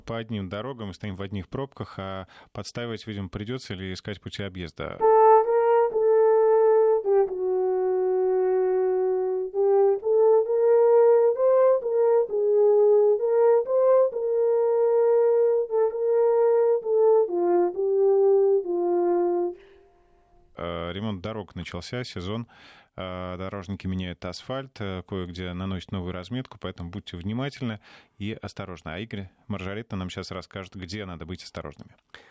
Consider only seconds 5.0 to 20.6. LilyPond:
\new Staff \with { instrumentName = "horn" } { \time 4/4 \tempo 4 = 132 a'4 ais'4 a'2~ | a'8 g'8 fis'2.~ | fis'2 g'4 a'4 | ais'2 c''4 ais'4 |
gis'2 ais'4 c''4 | ais'2.~ ais'8 a'8 | ais'2 a'4 f'4 | g'2 f'2 | }